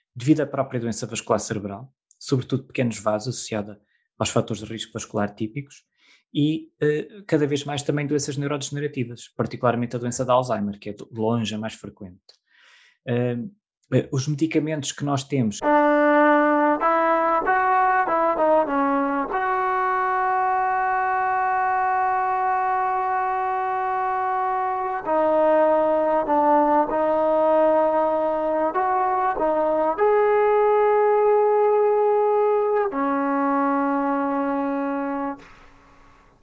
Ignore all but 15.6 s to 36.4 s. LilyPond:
\new Staff \with { instrumentName = "trombone" } { \time 4/4 \tempo 4 = 97 d'2 e'4 fis'4 | e'8 dis'8 cis'4 fis'2~ | fis'1~ | fis'2.~ fis'16 dis'8.~ |
dis'4~ dis'16 d'4 dis'4.~ dis'16~ | dis'4~ dis'16 fis'4 dis'4 gis'8.~ | gis'1 | cis'1 | }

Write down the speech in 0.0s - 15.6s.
devido à própria doença vascular cerebral, sobretudo pequenos vasos associada aos fatores de risco vascular típicos, e uh, cada vez mais também doenças neurodegenerativas, particularmente a doença de Alzheimer, que é de longe a mais frequente. os medicamentos que nós temos